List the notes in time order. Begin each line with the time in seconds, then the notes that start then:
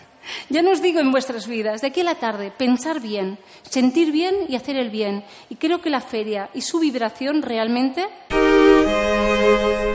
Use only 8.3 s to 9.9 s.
8.30 D#4 G4 A#4 D#5
8.85 G#3 G#4 C5